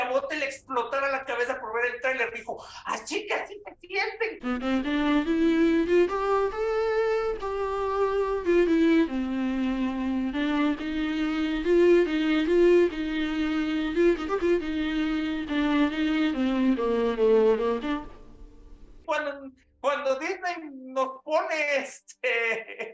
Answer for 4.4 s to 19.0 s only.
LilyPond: \new Staff \with { instrumentName = "viola" } { \time 4/4 \tempo 4 = 141 b8 c'8 d'4 e'4. f'8 | g'4 a'2 g'4~ | g'4. f'8 e'4 c'4~ | c'2 d'4 dis'4~ |
dis'4 f'4 dis'4 f'4 | dis'2~ dis'8 f'8 dis'16 g'16 f'8 | dis'2 d'4 dis'4 | c'4 ais4 a4 ais8 d'8 | }